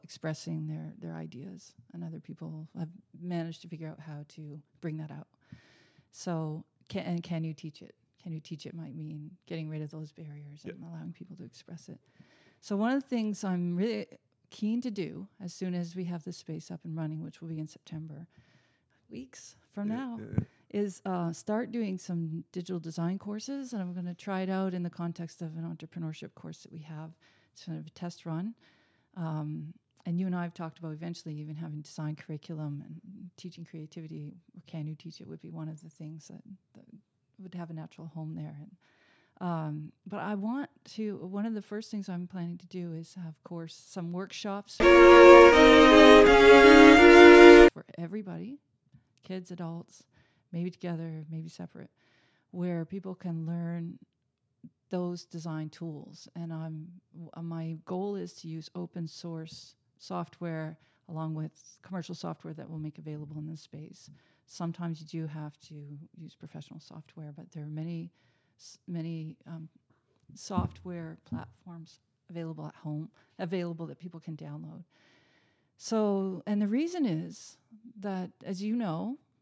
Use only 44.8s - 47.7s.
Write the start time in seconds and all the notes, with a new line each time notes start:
44.80 A#3 F4 A#4 C#5
45.52 C4 D#4 D#5
45.89 G#4
46.26 C#4 F5
46.63 D#4
46.97 D4 F4 A#4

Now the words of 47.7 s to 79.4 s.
for everybody, kids, adults, maybe together, maybe separate, where people can learn those design tools. And I'm my goal is to use open source software along with commercial software that we'll make available in this space. Sometimes you do have to use professional software, but there are many, many um, software platforms available at home, available that people can download. So, and the reason is that, as you know,